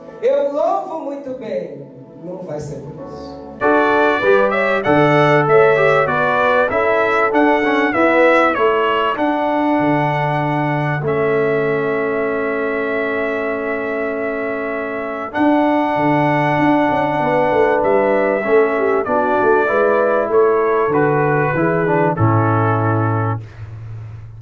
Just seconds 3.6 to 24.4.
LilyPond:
<<
  \new Staff \with { instrumentName = "trumpet" } { \time 4/4 \tempo 4 = 97 d''4. e''8 fis''4 e''4 | d''4 e''4 fis''4 e''4 | cis''4 fis''2. | e''1~ |
e''2. fis''4~ | fis''2. e''4~ | e''4 d''2 cis''4 | b'2 a'2 | }
  \new Staff \with { instrumentName = "horn" } { \time 4/4 a'4 b'8 cis''8 d''4 cis''4 | b'4 a'2 b'4 | a'1~ | a'1~ |
a'1~ | a'2 b'2 | a'8 g'8 fis'4 b'4 a'4~ | a'4 gis'4 e'2 | }
  \new Staff \with { instrumentName = "trombone" } { \time 4/4 fis'4 g'4 a'4. g'8 | fis'4 e'4 d'8 cis'8 b4 | e'4 d'2. | cis'1~ |
cis'2. d'4~ | d'1 | cis'4 d'4 e'2 | fis'4 e'8 d'8 cis'2 | }
  \new Staff \with { instrumentName = "tuba" } { \time 4/4 d'4 g4 d4 a4 | b4 cis'4 d'4 e'4 | a4 d'4 d2 | a1~ |
a2. d'4 | d4 d'8 cis'8 b8 a8 g4 | a4 b8 a8 gis4 a4 | d4 e4 a,2 | }
>>